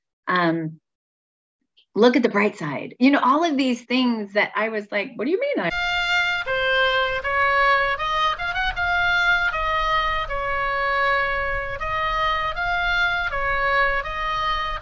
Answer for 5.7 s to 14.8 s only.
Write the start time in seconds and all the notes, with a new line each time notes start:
5.70 F5
6.46 C5
7.23 C#5
7.98 D#5
8.38 F5
8.53 F#5
8.76 F5
9.51 D#5
10.28 C#5
11.79 D#5
12.55 F5
13.30 C#5
14.03 D#5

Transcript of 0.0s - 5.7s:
um, look at the bright side. You know all of these things that i was like what do you mean i